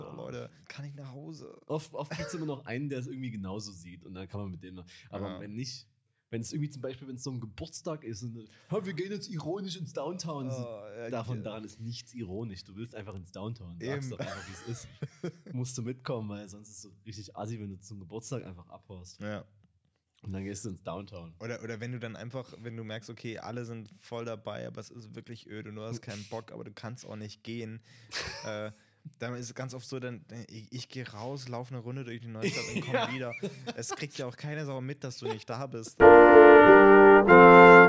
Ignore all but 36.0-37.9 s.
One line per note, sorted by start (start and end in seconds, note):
36.00 36.31 A#3
36.00 37.24 D4
36.00 36.62 F4
36.00 37.25 A#4
36.31 36.62 A3
36.64 37.27 G3
36.64 37.27 G4
37.27 37.88 F3
37.27 37.88 C4
37.27 37.88 A4
37.27 37.88 F5